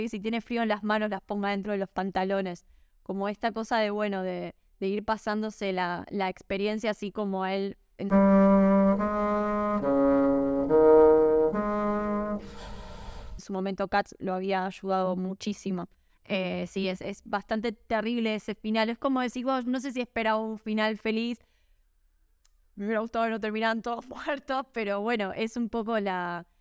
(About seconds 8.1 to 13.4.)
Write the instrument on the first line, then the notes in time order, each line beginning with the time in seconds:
bassoon
8.10 G3
8.97 G#3
9.80 C#3
10.67 D#3
11.51 G#3